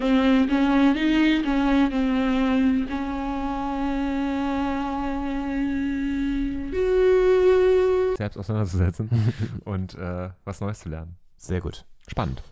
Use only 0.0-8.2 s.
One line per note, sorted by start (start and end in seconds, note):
0.00 0.48 C4
0.48 0.95 C#4
0.95 1.43 D#4
1.44 1.90 C#4
1.90 2.86 C4
2.89 6.72 C#4
6.72 8.16 F#4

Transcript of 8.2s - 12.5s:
selbst auseinanderzusetzen und äh, was Neues zu lernen. Sehr gut. Spannend.